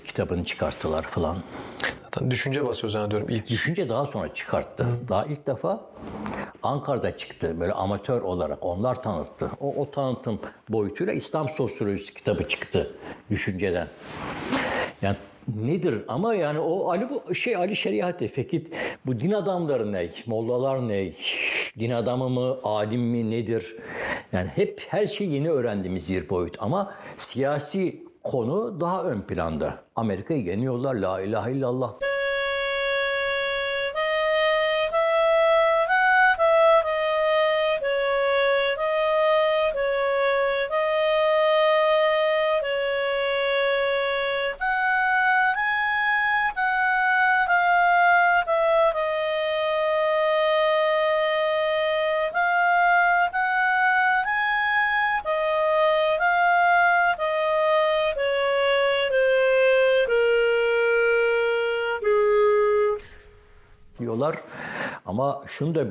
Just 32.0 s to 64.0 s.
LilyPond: \new Staff \with { instrumentName = "clarinet" } { \time 4/4 \tempo 4 = 62 cis''2 dis''4 e''4 | fis''8 e''8 dis''4 cis''4 dis''4 | cis''4 dis''2 cis''4~ | cis''4 fis''4 gis''4 fis''4 |
f''4 e''8 dis''2~ dis''8~ | dis''4 f''4 fis''4 gis''4 | dis''4 f''4 dis''4 cis''4 | c''4 ais'2 gis'4 | }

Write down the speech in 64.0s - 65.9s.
diyorlar. Ama şunu da